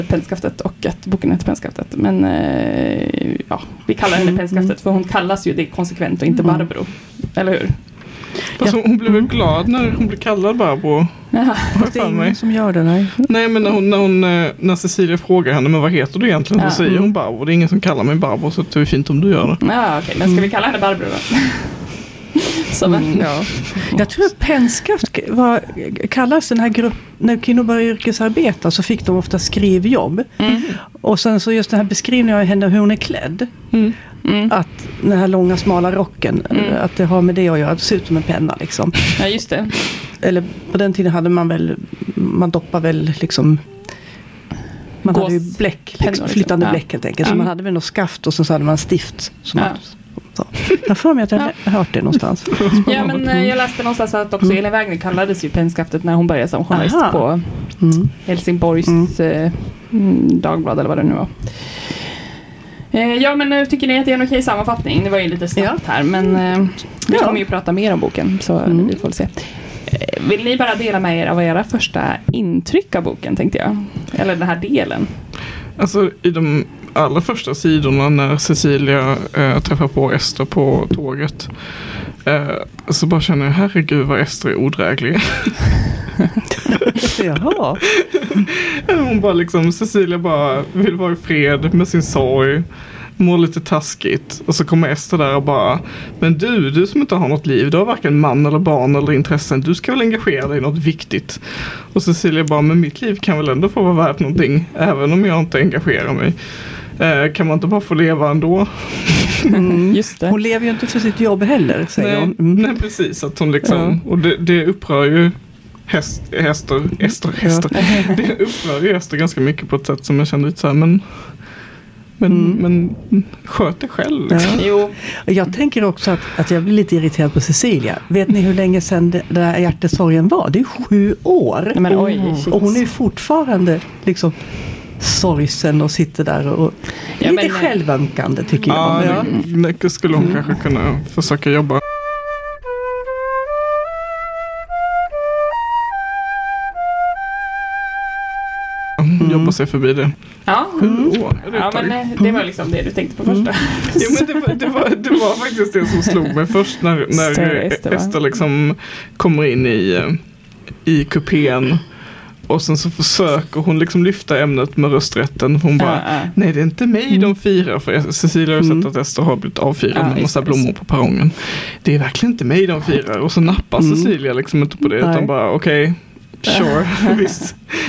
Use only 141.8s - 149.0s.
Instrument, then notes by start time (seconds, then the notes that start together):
flute
141.80 D5
142.63 B4
143.05 C5
143.45 D5
143.84 E5
144.68 F5
145.11 D5
145.50 A#5
145.90 G5
146.73 F5
147.14 G5